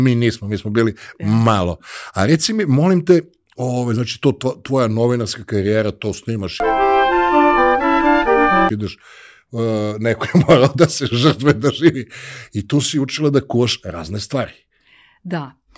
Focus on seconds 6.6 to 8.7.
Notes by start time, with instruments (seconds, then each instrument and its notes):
6.60 bassoon E4, clarinet A4, oboe C5, flute G5
6.76 clarinet G4
7.07 clarinet F4, bassoon F4, flute A5
7.31 bassoon D4, oboe D5
7.55 bassoon B3, flute G5
7.77 bassoon C#4, clarinet E4, oboe E5, flute A5
8.01 bassoon D4, oboe F5
8.24 bassoon A#3, clarinet G4, oboe D5, flute G5
8.36 clarinet D4
8.49 bassoon F#3, clarinet E4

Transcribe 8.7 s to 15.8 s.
ideš, uh, neko je morao da se žrtve da živi. I tu si učila da kuvaš razne stvari. Da,